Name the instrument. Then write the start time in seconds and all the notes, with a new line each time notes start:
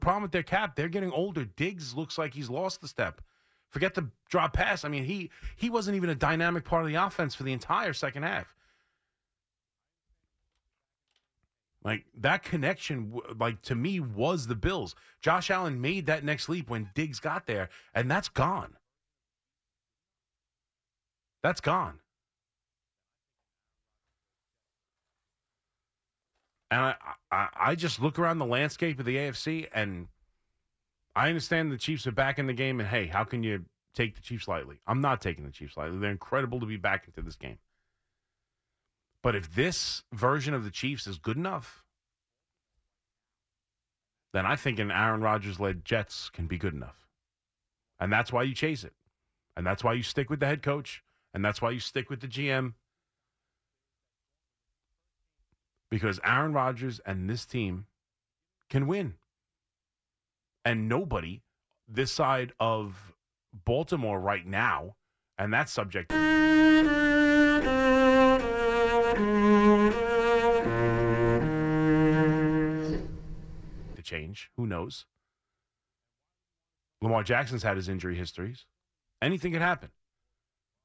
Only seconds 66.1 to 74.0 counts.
cello
66.10 D#4
66.85 D4
67.64 C4
68.40 A#3
69.16 G#3
69.91 A#3
70.65 A#2
71.40 D#3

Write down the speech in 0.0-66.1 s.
problem with their cap. They're getting older. Diggs looks like he's lost the step. Forget the drop pass. I mean, he he wasn't even a dynamic part of the offense for the entire second half. Like that connection, like to me, was the Bills. Josh Allen made that next leap when Diggs got there, and that's gone. That's gone. And I, I, I just look around the landscape of the AFC, and I understand the Chiefs are back in the game. And hey, how can you take the Chiefs lightly? I'm not taking the Chiefs lightly. They're incredible to be back into this game. But if this version of the Chiefs is good enough, then I think an Aaron Rodgers led Jets can be good enough. And that's why you chase it. And that's why you stick with the head coach. And that's why you stick with the GM. Because Aaron Rodgers and this team can win. And nobody this side of Baltimore right now, and that's subject